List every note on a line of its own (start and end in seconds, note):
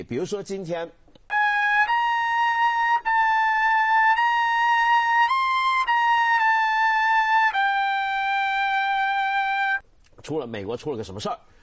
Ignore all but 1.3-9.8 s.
1.30 1.87 G#5
1.87 3.00 A#5
3.04 4.16 A5
4.16 5.28 A#5
5.28 5.85 C6
5.86 6.39 A#5
6.39 7.52 A5
7.53 9.80 G5